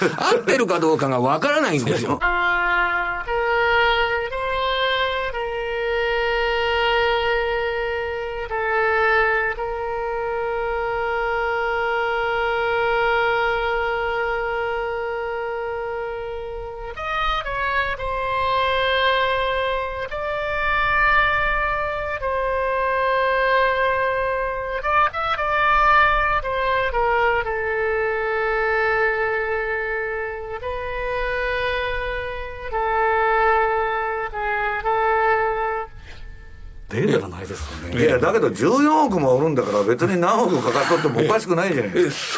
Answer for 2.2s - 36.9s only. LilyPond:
\new Staff \with { instrumentName = "oboe" } { \time 4/4 \tempo 4 = 57 f'4 ais'4 c''4 ais'4~ | ais'2 a'4 ais'4~ | ais'1~ | ais'2 dis''8 cis''8 c''4~ |
c''4 d''2 c''4~ | c''4. d''16 e''16 d''4 c''8 ais'8 | a'2. b'4~ | b'4 a'4. gis'8 a'4 | }